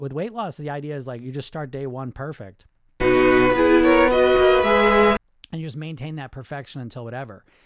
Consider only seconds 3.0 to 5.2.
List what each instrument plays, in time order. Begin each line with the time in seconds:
3.00 cello B2, viola D#4, violin F#4 B4
3.52 cello B3, viola E4, violin G#4
3.83 violin A#4 C#5
4.10 viola F#4, violin B4 D#5
4.37 cello A#3
4.62 cello G#3, viola G#4, violin E5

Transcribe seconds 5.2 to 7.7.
and you just maintain that perfection until whatever.